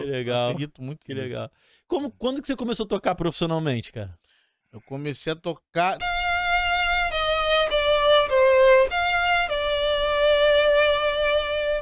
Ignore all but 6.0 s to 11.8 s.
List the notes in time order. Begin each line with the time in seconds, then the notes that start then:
6.00 F5
7.10 D#5
7.70 D5
8.29 C5
8.90 F5
9.48 D5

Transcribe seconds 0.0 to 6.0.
Que legal. Acredito muito Que legal. Como, quando que você começou a tocar profissionalmente, cara? Eu comecei a tocar.